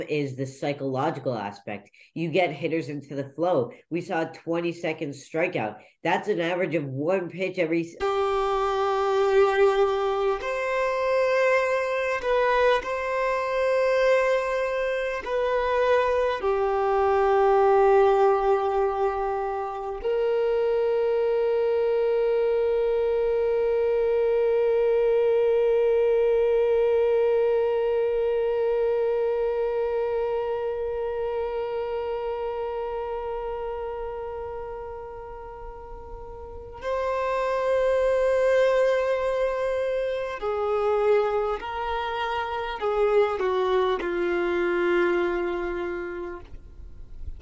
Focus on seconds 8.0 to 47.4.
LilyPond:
\new Staff \with { instrumentName = "violin" } { \time 4/4 \tempo 4 = 50 g'2 c''4. b'8 | c''2 b'4 g'4~ | g'2 ais'2~ | ais'1~ |
ais'1~ | ais'1 | c''2. gis'4 | ais'4 gis'8 fis'8 f'2 | }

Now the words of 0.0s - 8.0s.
is the psychological aspect. You get hitters into the flow. We saw a 20 second strikeout. That's an average of one pitch every